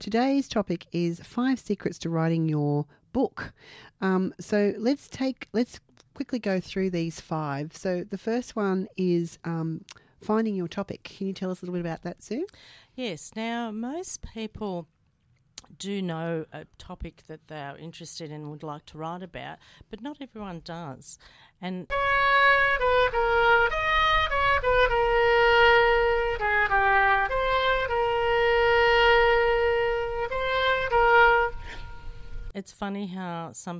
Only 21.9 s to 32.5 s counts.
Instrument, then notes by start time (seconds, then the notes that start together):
oboe
21.90 C#5
22.79 B4
23.12 A#4
23.70 D#5
24.29 C#5
24.62 B4
24.89 A#4
26.39 G#4
26.69 G4
27.29 C5
27.88 A#4
30.30 C5
30.90 A#4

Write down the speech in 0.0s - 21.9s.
today's topic is five secrets to writing your book. Um, so let's take, let's quickly go through these five. So the first one is um, finding your topic. Can you tell us a little bit about that, Sue? Yes. Now, most people do know a topic that they're interested in and would like to write about, but not everyone does. And